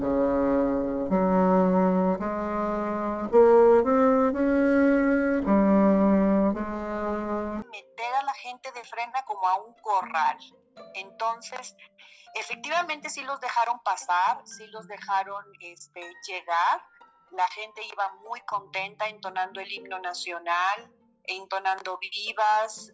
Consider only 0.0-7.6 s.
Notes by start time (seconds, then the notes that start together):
0.00 C#3
1.09 F#3
2.19 G#3
3.31 A#3
3.83 C4
4.32 C#4
5.45 G3
6.53 G#3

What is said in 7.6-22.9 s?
meter a la gente de frena como a un corral. Entonces, efectivamente sí los dejaron pasar, sí los dejaron este, llegar. La gente iba muy contenta entonando el himno nacional, entonando vivas.